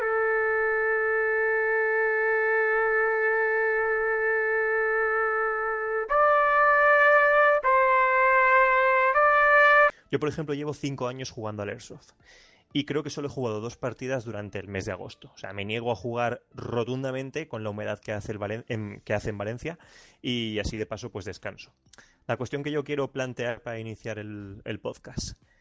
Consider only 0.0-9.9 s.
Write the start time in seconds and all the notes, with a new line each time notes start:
0.00 A4
6.09 D5
7.63 C5
9.14 D5